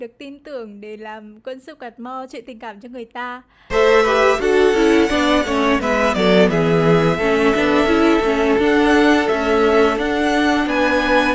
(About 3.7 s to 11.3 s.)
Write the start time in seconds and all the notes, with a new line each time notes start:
3.70 A3 A4 C5 E5
4.03 G4 B4
4.39 D4 F#4 A4 F#5
4.73 C#4 E4
5.08 B3 D4 D5
5.44 A3 C#4 C#5
5.80 G#3 B3 B4 E5
6.14 F#3 A4 D5
6.49 E3 G#4 E5
7.17 A3 C#4 A4
7.54 B3 D4
7.84 C#4 E4
8.21 A3 C#4
8.58 D4 F#5
9.28 A3 C#4 E5
9.97 D4 F#5
10.66 B3 B4 G#5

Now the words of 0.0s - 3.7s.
được tin tưởng để làm quân sư quạt mo chuyện tình cảm cho người ta.